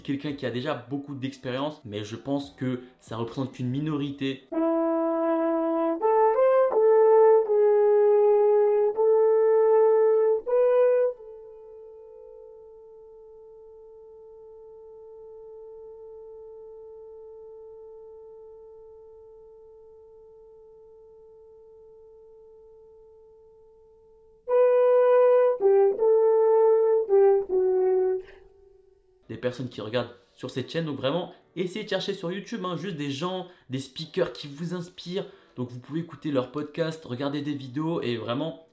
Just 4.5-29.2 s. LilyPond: \new Staff \with { instrumentName = "horn" } { \time 4/4 \tempo 4 = 81 e'2 a'8 c''8 a'4 | gis'2 a'2 | b'4 a'2.~ | a'1~ |
a'1~ | a'1~ | a'2. b'4~ | b'8 g'8 a'4. g'8 fis'4 | }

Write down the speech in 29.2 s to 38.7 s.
des personnes qui regardent sur cette chaîne. Donc vraiment, essayez de chercher sur YouTube hein, juste des gens, des speakers qui vous inspirent. Donc vous pouvez écouter leur podcast, regarder des vidéos et vraiment